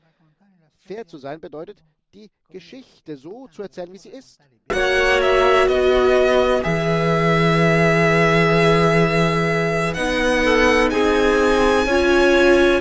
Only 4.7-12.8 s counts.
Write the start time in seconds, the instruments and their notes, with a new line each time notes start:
4.70 cello A#3, viola F#4, clarinet C#5, violin F#5
5.21 violin E5
5.67 cello B3, clarinet B4, violin D#5
6.62 cello E3, viola G#4, violin E5
9.93 cello B3, viola D#4, violin F#5
10.43 clarinet A4
10.90 cello C4, clarinet G#4, violin G#5
11.85 cello C#4, viola F4, clarinet C#5